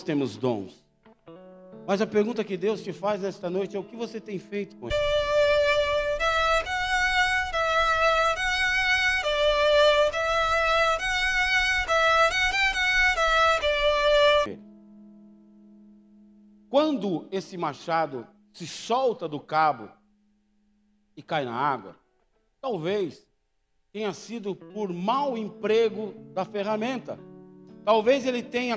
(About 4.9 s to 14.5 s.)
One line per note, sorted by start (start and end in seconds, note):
4.90 6.19 D5
6.19 6.62 E5
6.65 7.52 F#5
7.52 8.36 E5
8.36 9.23 F#5
9.23 10.10 D5
10.12 10.99 E5
10.99 11.86 F#5
11.88 12.30 E5
12.30 12.52 F#5
12.52 12.73 G5
12.73 13.16 F#5
13.16 13.59 E5
13.61 14.46 D5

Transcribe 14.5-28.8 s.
ele? Quando esse machado se solta do cabo e cai na água, talvez tenha sido por mau emprego da ferramenta. Talvez ele tenha